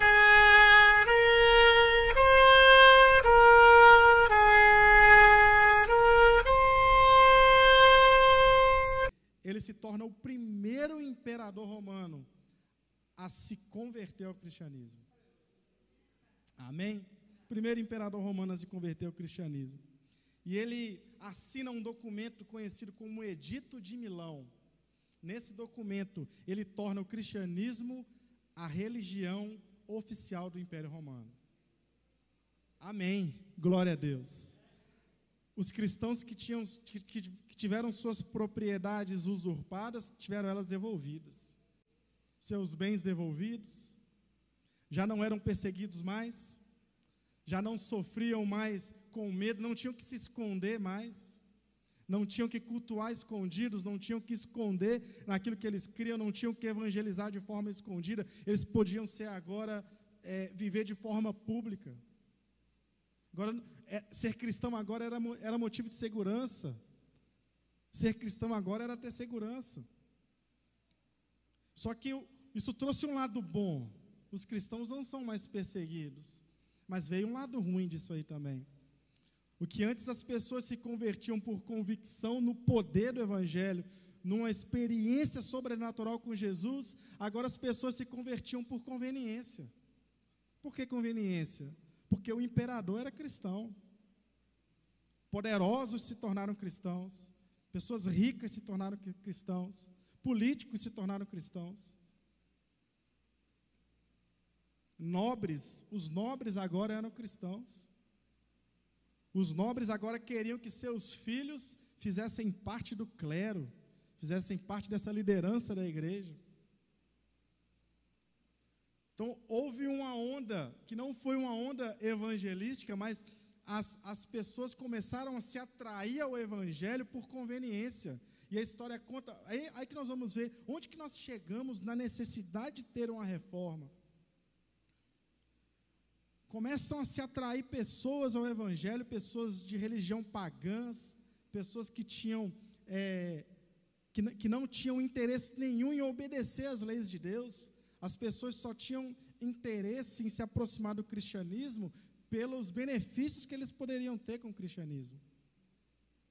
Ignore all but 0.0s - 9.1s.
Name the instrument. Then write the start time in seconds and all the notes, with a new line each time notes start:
oboe
0.00 G#4
1.06 A#4
2.15 C5
3.23 A#4
4.29 G#4
5.87 A#4
6.45 C5